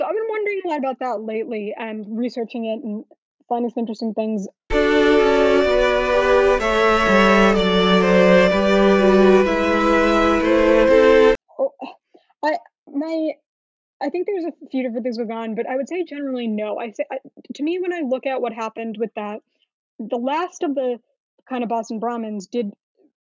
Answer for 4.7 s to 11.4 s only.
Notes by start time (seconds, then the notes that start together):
4.70 D4 F#4 A4 D5
5.19 C#4
5.64 B3 B4
6.11 G4
6.58 A3 A4 C#5 E5
7.07 G3
7.54 F#3 D5
8.01 C5
8.50 G3 G4 B4
8.99 F#4
9.44 G#3 E4 E5
10.41 A3 C5
10.88 C4 A4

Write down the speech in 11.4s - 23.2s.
Oh, I my I think there's a few different things going on, but I would say generally no. I say to me when I look at what happened with that, the last of the kind of Boston Brahmins did